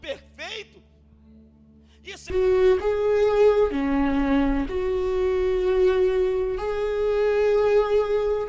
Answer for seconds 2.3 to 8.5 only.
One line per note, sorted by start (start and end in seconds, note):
2.30 2.78 F#4
2.80 3.71 G#4
3.71 4.65 C#4
4.68 6.57 F#4
6.57 8.48 G#4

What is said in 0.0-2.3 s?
perfeito. Isso